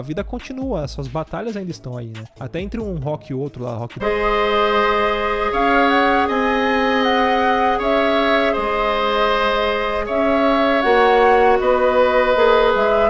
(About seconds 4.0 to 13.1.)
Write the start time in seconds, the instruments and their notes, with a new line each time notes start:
4.00 bassoon G#3, clarinet G#4, oboe C5, flute D#5
5.52 bassoon C#4, oboe C#5, flute F5
5.88 flute F#5
6.28 bassoon C4, oboe D#5, flute G#5
7.03 flute F#5
7.78 bassoon C#4, oboe C#5, flute E5
8.52 bassoon G#3, oboe C5, flute D#5
10.06 bassoon C#4, oboe C#5, flute E5
10.81 bassoon A#3, clarinet F#4, flute F#5
11.59 bassoon B3, oboe B4, flute D#5
12.35 bassoon A#3, clarinet G#4
12.74 bassoon G#3, flute E5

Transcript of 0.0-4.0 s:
a vida continua, essas batalhas ainda estão aí, né? Até entre um Rock e outro lá, Rock